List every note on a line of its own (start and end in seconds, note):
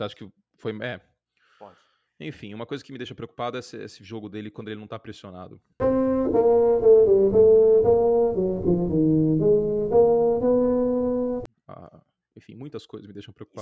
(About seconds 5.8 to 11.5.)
5.80 6.29 C4
6.33 6.81 A#3
6.81 7.06 A3
7.06 7.31 G3
7.32 7.83 A3
7.84 8.35 A#3
8.35 8.61 F#3
8.66 8.88 F3
8.88 9.39 D#3
9.39 9.90 G#3
9.91 10.40 A#3
10.40 11.43 B3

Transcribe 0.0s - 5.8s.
Você acha que foi. É. Pode. Enfim, uma coisa que me deixa preocupado é esse, esse jogo dele quando ele não tá pressionado.